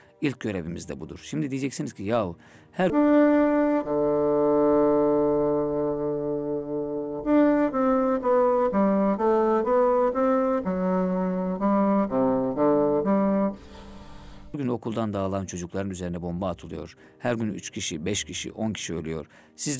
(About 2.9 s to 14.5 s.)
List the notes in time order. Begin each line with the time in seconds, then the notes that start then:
2.90 D4
3.84 D3
7.24 D4
7.71 C4
8.21 B3
8.71 G3
9.17 A3
9.63 B3
10.13 C4
10.64 F#3
11.58 G3
12.08 C3
12.55 D3
13.03 G3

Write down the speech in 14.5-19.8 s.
gün okuldan dağılan çocukların üzerine bomba atılıyor. Her gün üç kişi, beş kişi, on kişi ölüyor. Siz